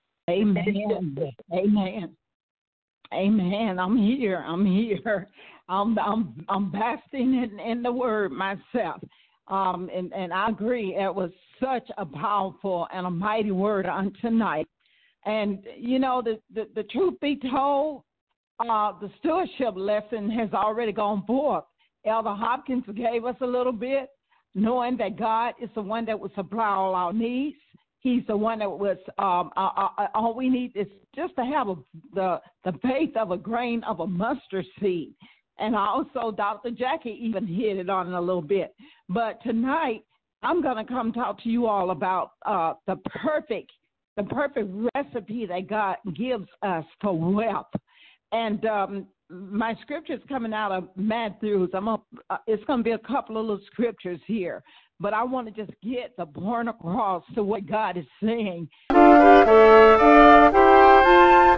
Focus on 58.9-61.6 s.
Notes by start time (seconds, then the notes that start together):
58.90 D4 F4 A4 F5
59.18 G4 B4
59.44 A3 A4 C#5 E5
59.97 D4 D5 F5
60.51 E4 G4 C5 G5
61.03 F4 A5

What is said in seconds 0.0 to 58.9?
Amen. Amen. Amen. I'm here. I'm here. I'm I'm I'm basking in, in the word myself. Um and, and I agree it was such a powerful and a mighty word on tonight. And you know the the, the truth be told, uh, the stewardship lesson has already gone forth. Elder Hopkins gave us a little bit, knowing that God is the one that will supply all our needs. He's the one that was. Um, uh, uh, uh, all we need is just to have a, the the faith of a grain of a mustard seed. And also, Dr. Jackie even hit it on a little bit. But tonight, I'm going to come talk to you all about uh, the perfect the perfect recipe that God gives us for wealth. And um, my scripture is coming out of Matthew's. I'm up, uh, it's going to be a couple of little scriptures here, but I want to just get the point across to what God is saying,